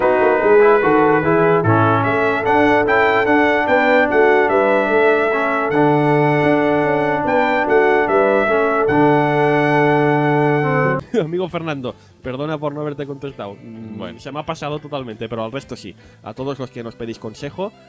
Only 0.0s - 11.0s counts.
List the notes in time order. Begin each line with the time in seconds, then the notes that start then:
0.00 B3 D#4 F#4 B4
0.21 A#3
0.39 G#3 G#4
0.60 E4
0.82 D#3 F#4 A4
1.22 E3 E4 G#4
1.63 A2 C#4 E4 A4
2.03 A3 A4 E5
2.44 D4 F#5
2.86 C#4 E4 G5
3.25 D4 F#5
3.66 B3 B4 G5
4.09 A3 F#4 F#5
4.48 G3 B4 E5
4.87 A3 A4
5.32 C#4
5.70 D3 D4 F#5
6.42 D4
6.83 C#4
7.24 B3 B4 G5
7.63 A3 F#4 F#5
8.07 G3 B4 E5
8.45 A3 C#4 A4
8.87 D3 D4 F#5
10.62 C4
10.83 F#3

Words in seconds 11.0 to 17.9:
amigo Fernando, perdona por no haberte contestado. Mm, Bueno. Se me ha pasado totalmente, pero al resto sí. A todos los que nos pedís consejo,